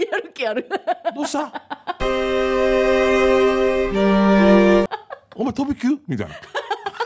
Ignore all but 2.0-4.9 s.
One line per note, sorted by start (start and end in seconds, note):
2.00 3.89 C4
2.00 4.37 G4
2.00 3.91 C5
2.00 3.90 D#5
3.90 4.85 G3
3.90 4.86 A#4
3.90 4.86 D5
4.37 4.85 F4